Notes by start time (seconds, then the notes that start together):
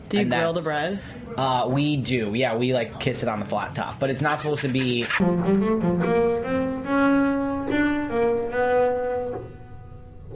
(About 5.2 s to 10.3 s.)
5.20 F3
5.44 G3
5.60 A3
5.81 F3
6.04 A#3
6.43 C4
6.84 C#4
7.71 D4
8.09 A#3
8.50 B3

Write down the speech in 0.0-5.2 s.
Do you And grill the bread? Uh, we do, yeah. We like kiss it on the flat top, but it's not supposed to be.